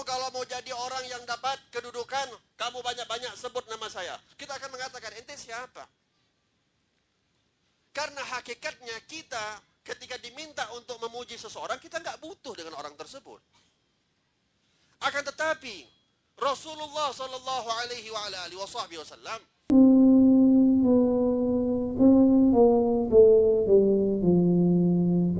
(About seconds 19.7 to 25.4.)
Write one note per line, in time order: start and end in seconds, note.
19.70 20.83 C4
20.83 21.96 B3
21.98 22.53 C4
22.53 23.09 A#3
23.10 23.66 A3
23.66 24.22 G3
24.22 25.35 F3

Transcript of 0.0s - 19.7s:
kalau mau jadi orang yang dapat kedudukan, kamu banyak-banyak sebut nama saya. Kita akan mengatakan, ente siapa? Karena hakikatnya kita ketika diminta untuk memuji seseorang, kita nggak butuh dengan orang tersebut. Akan tetapi Rasulullah Shallallahu Alaihi Wasallam